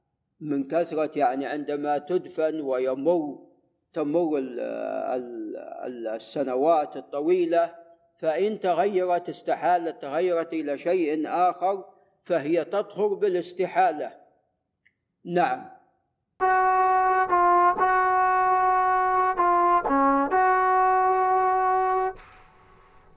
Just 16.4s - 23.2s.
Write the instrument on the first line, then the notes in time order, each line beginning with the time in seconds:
trombone
16.40 F#4
17.29 F4
17.79 F#4
19.37 F4
19.88 C#4
20.31 F#4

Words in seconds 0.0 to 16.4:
من كثرة يعني عندما تدفن ويمر تمر السنوات الطويلة فإن تغيرت استحالت تغيرت إلى شيء آخر فهي تطهر بالاستحالة. نعم.